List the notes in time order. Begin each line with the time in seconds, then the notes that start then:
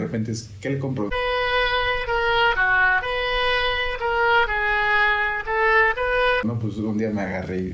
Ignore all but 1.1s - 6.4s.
1.10 B4
2.07 A#4
2.55 F#4
3.01 B4
3.99 A#4
4.47 G#4
5.45 A4
5.96 B4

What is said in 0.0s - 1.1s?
repente es, ¿qué le compro?